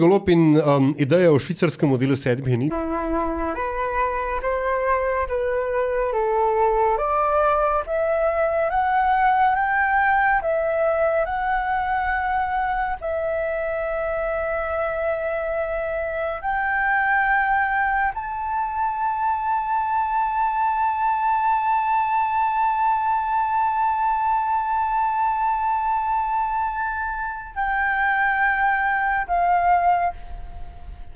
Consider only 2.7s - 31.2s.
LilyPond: \new Staff \with { instrumentName = "flute" } { \time 4/4 \tempo 4 = 70 e'4 b'4 c''4 b'4 | a'4 d''4 e''4 fis''4 | g''4 e''4 fis''2 | e''1 |
g''2 a''2~ | a''1~ | a''1~ | a''4 g''2 f''4 | }